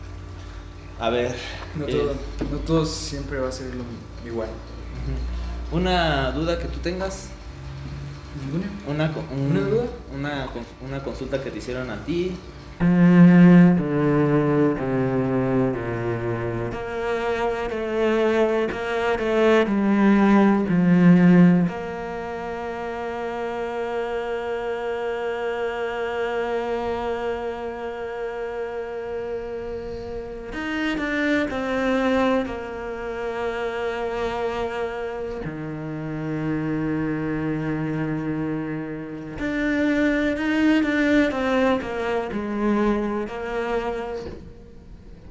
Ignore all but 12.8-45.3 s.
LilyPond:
\new Staff \with { instrumentName = "cello" } { \time 4/4 \tempo 4 = 61 f4 d4 c4 ais,4 | ais4 a4 ais8 a8 g4 | f4 ais2.~ | ais1~ |
ais2 dis'8 d'8 c'4 | ais2. dis4~ | dis2. d'4 | dis'8 d'8 c'8 ais8 gis4 ais4 | }